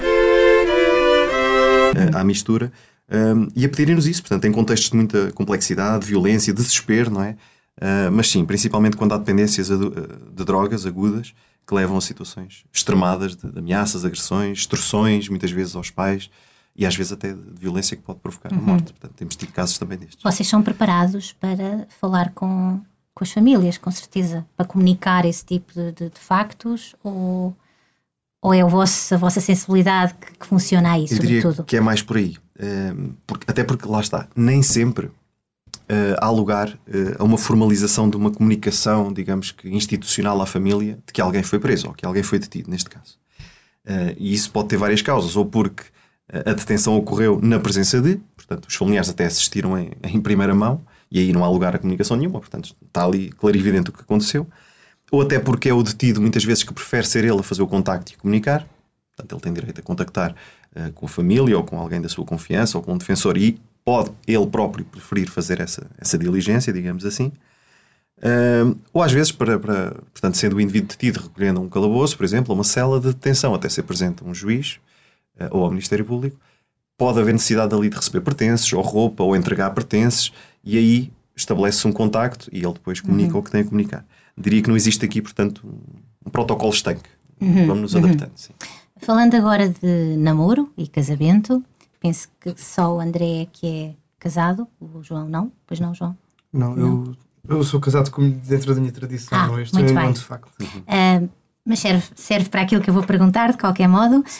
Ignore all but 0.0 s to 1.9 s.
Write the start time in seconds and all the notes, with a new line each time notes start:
0.00 F4 A4 C5
0.63 E4 B4 D5
0.98 D4
1.26 C4 G4 C5 E5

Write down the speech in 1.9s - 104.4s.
uh, à mistura, um, e a pedirem-nos isso, portanto, em contextos de muita complexidade, violência, desespero, não é? Uh, mas sim, principalmente quando há dependências de drogas agudas que levam a situações extremadas de, de ameaças, agressões, extorsões, muitas vezes aos pais, e às vezes até de violência que pode provocar uhum. a morte. Portanto, temos tido casos também destes. Vocês são preparados para falar com, com as famílias, com certeza, para comunicar esse tipo de, de, de factos ou, ou é vosso, a vossa sensibilidade que, que funciona aí, Eu diria sobretudo? que é mais por aí. Uh, porque, até porque, lá está, nem sempre uh, há lugar uh, a uma formalização de uma comunicação, digamos que institucional à família, de que alguém foi preso ou que alguém foi detido, neste caso. e isso pode ter várias causas, ou porque a detenção ocorreu na presença de, portanto, os familiares até assistiram em, em, primeira mão e aí não há lugar a comunicação nenhuma, portanto, está ali clarividente o que aconteceu. Ou até porque é o detido, muitas vezes, que prefere ser ele a fazer o contacto e comunicar, portanto, ele tem direito a contactar uh, com a família ou com alguém da sua confiança ou com um defensor e pode ele próprio preferir fazer essa, essa diligência, digamos assim. Uh, ou às vezes, para, para, portanto, sendo o indivíduo detido recolhendo um calabouço, por exemplo, uma cela de detenção, até ser presente um juiz ou ao Ministério Público, pode haver necessidade ali de receber pertences, ou roupa, ou entregar pertences, e aí estabelece-se um contacto e ele depois comunica Uhum. o que tem a comunicar. Diria que não existe aqui, portanto, um, um protocolo estanque. Uhum. Vamos nos adaptando. Sim. Falando agora de namoro e casamento, penso que só o André é que é casado, o João não? Pois não, João? Não, Eu, eu sou casado com, dentro da minha tradição, Ah, não é? Estou muito em bem. de facto. Ah, mas serve, serve para aquilo que eu vou perguntar, de qualquer modo.